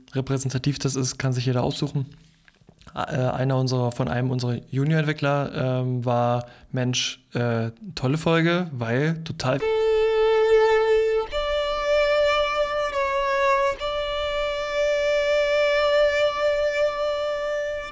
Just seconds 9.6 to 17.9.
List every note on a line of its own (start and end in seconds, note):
9.60 11.27 A4
11.31 12.92 D5
12.92 13.76 C#5
13.79 17.91 D5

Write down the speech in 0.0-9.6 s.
repräsentativ das ist, kann sich jeder aussuchen. Äh, einer unserer, von einem unserer Junior-Entwickler ähm, war, Mensch, äh, tolle Folge, weil total